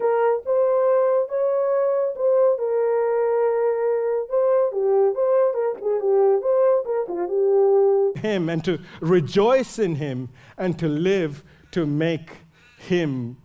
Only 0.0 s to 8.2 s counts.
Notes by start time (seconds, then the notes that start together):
0.00 A#4
0.45 C5
1.28 C#5
2.15 C5
2.58 A#4
4.29 C5
4.72 G4
5.14 C5
5.54 A#4
5.81 G#4
6.00 G4
6.41 C5
6.85 A#4
7.08 F4
7.28 G4